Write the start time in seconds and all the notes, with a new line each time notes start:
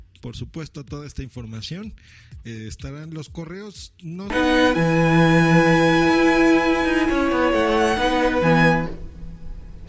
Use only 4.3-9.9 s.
4.30 B3 D#4 B4 F#5
4.73 E3 E4 G#5
6.08 E4
6.84 D#4
7.09 C#4 C#5
7.31 B3
7.52 A3 F#5
7.97 B3 D#4 B4
8.41 E3 B3 G#5